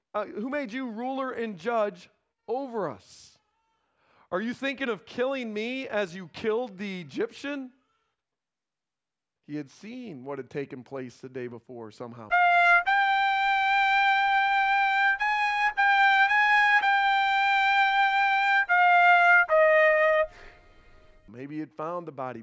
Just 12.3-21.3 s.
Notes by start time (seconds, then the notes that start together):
12.30 F5
12.85 G5
15.18 G#5
15.76 G5
16.28 G#5
16.81 G5
18.68 F5
19.49 D#5